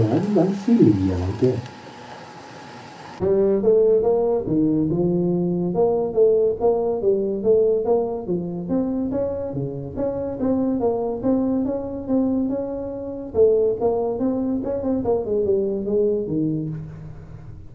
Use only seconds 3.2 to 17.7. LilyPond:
\new Staff \with { instrumentName = "tuba" } { \time 4/4 \tempo 4 = 142 g4 a4 ais4 dis4 | f2 ais4 a4 | ais4 g4 a4 ais4 | f4 c'4 cis'4 cis4 |
cis'4 c'4 ais4 c'4 | cis'4 c'4 cis'2 | a4 ais4 c'4 cis'8 c'8 | ais8 gis8 g4 gis4 dis4 | }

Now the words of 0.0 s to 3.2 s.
I'm, I'm feeling you like that.